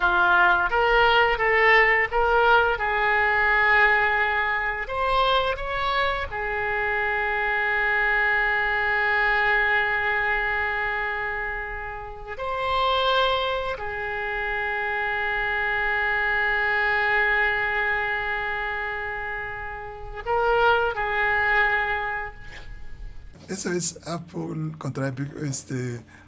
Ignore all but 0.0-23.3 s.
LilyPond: \new Staff \with { instrumentName = "oboe" } { \time 4/4 \tempo 4 = 86 f'4 ais'4 a'4 ais'4 | gis'2. c''4 | cis''4 gis'2.~ | gis'1~ |
gis'4.~ gis'16 c''2 gis'16~ | gis'1~ | gis'1~ | gis'4 ais'4 gis'2 | }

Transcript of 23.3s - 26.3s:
eso es Apple contra Epic. Este,